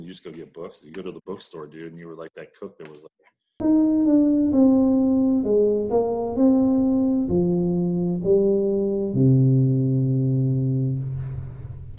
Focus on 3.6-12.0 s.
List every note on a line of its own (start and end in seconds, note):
3.60 4.05 D#4
4.05 4.51 D4
4.51 5.43 C4
5.43 5.90 G#3
5.90 6.36 A#3
6.36 7.28 C4
7.28 8.20 F3
8.23 9.13 G3
9.13 10.98 C3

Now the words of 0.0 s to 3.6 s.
You used to go get books. You go to the bookstore, dude, and you were like that cook that was like,